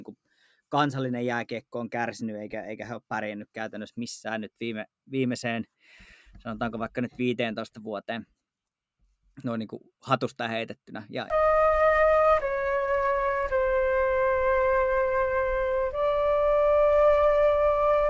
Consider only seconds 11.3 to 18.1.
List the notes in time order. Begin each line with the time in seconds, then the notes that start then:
11.30 D#5
12.40 C#5
13.50 C5
15.92 D5